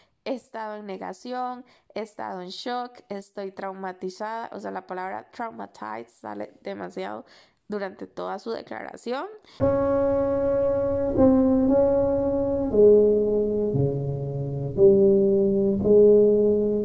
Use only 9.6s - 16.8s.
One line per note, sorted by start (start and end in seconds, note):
9.60 11.14 C#4
11.16 11.68 C4
11.68 12.71 C#4
12.71 13.73 G#3
13.73 14.76 C#3
14.76 15.79 G3
15.83 16.85 G#3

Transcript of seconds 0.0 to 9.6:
he estado en negación, he estado en shock, estoy traumatizada, o sea, la palabra traumatized sale demasiado durante toda su declaración